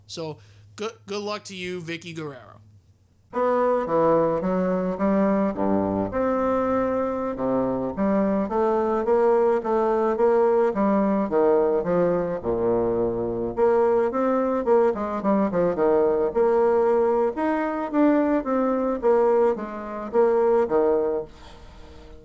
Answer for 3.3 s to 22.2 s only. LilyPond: \new Staff \with { instrumentName = "bassoon" } { \time 4/4 \tempo 4 = 107 b4 e4 fis4 g4 | g,4 c'2~ c'16 c8.~ | c16 g4 a4 ais4 a8.~ | a16 ais4 g4 dis4 f8.~ |
f16 ais,2 ais4 c'8.~ | c'16 ais8 gis8 g8 f8 dis4 ais8.~ | ais4 dis'4 d'4 c'4 | ais4 gis4 ais4 dis4 | }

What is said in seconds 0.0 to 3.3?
So good good luck to you, Vickie Guerrero.